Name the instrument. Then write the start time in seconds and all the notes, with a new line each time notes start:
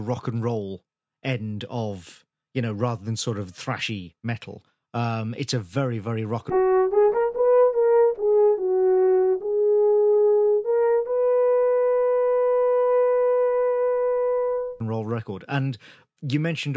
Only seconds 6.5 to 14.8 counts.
horn
6.50 F#4
6.91 G#4
7.12 A#4
7.34 B4
7.73 A#4
8.18 G#4
8.57 F#4
9.40 G#4
10.64 A#4
11.06 B4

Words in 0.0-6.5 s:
rock and roll end of, you know, rather than sort of thrashy metal. Um, it's a very, very rock